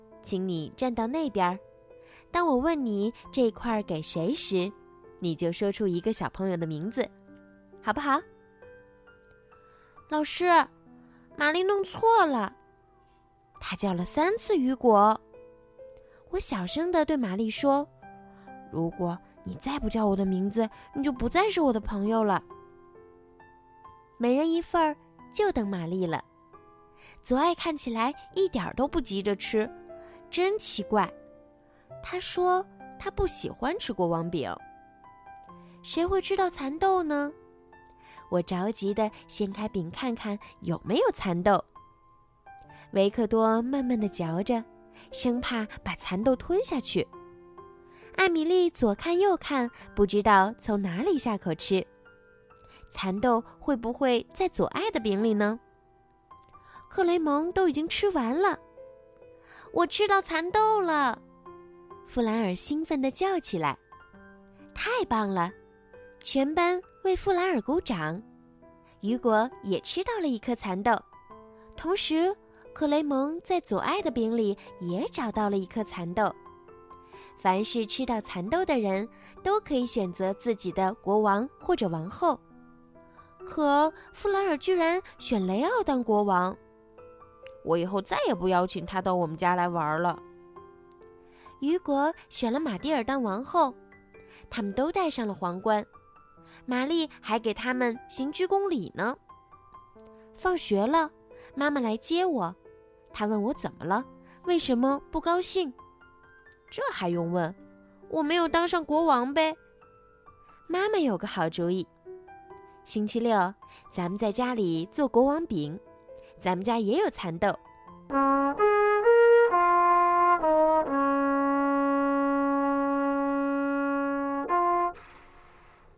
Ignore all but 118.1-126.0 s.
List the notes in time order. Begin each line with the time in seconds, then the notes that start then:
118.10 C#4
118.58 G#4
119.03 A#4
119.50 F4
120.40 D#4
120.86 C#4
124.48 F4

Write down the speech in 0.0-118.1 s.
请你站到那边。当我问你这块给谁时，你就说出一个小朋友的名字，好不好？老师，玛丽弄错了，她叫了三次雨果。我小声的对玛丽说：“如果你再不叫我的名字，你就不再是我的朋友了。”每人一份儿，就等玛丽了。左爱看起来一点都不急着吃，真奇怪。他说他不喜欢吃国王饼。谁会知道蚕豆呢？我着急的掀开饼看看有没有蚕豆。维克多慢慢的嚼着，生怕把蚕豆吞下去。艾米丽左看右看，不知道从哪里下口吃。蚕豆会不会在左爱的饼里呢？克雷蒙都已经吃完了，我吃到蚕豆了！弗兰尔兴奋地叫起来：“太棒了！”全班为弗兰尔鼓掌。雨果也吃到了一颗蚕豆，同时克雷蒙在左爱的饼里也找到了一颗蚕豆。凡是吃到蚕豆的人，都可以选择自己的国王或者王后。可弗兰尔居然选雷奥当国王，我以后再也不邀请他到我们家来玩了。雨果选了玛蒂尔当王后，他们都戴上了皇冠，玛丽还给他们行鞠躬礼呢。放学了，妈妈来接我，她问我怎么了，为什么不高兴？这还用问？我没有当上国王呗。妈妈有个好主意。星期六，咱们在家里做国王饼。咱们家也有蚕豆。